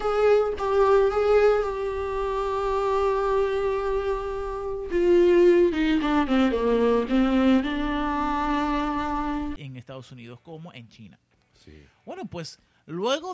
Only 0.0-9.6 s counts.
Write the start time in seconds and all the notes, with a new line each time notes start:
0.00 G#4
0.58 G4
1.11 G#4
1.62 G4
4.90 F4
5.72 D#4
6.01 D4
6.27 C4
6.51 A#3
7.09 C4
7.63 D4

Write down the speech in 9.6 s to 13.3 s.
en Estados Unidos como en China. Bueno, pues luego